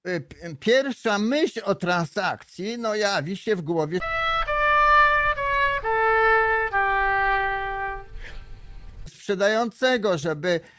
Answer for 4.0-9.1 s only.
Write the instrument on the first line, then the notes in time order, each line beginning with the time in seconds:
oboe
4.00 E5
4.46 D5
5.35 C#5
5.83 A4
6.71 G4